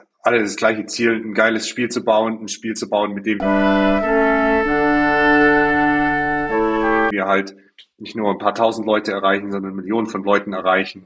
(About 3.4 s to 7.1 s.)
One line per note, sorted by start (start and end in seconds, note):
3.40 4.02 G3
3.40 4.02 D4
3.40 4.01 B4
3.40 4.64 E5
4.01 4.64 A3
4.01 4.63 C#4
4.01 6.80 A4
4.63 6.48 D3
4.63 6.49 D4
4.63 6.49 F#5
6.48 7.10 A3
6.48 7.10 E4
6.48 7.10 C#5
6.81 7.10 G4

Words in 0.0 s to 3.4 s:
alle das gleiche Ziel, ein geiles Spiel zu bauen, ein Spiel zu bauen, mit dem